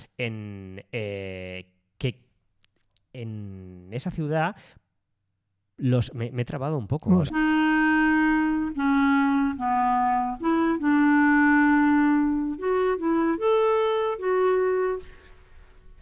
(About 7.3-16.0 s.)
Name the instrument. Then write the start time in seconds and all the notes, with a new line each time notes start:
clarinet
7.30 D#4
8.75 C#4
9.56 B3
10.40 E4
10.79 D4
12.58 F#4
12.98 E4
13.38 A4
14.19 F#4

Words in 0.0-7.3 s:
en eh, que en esa ciudad los me, me he trabado un poco. No, ahora.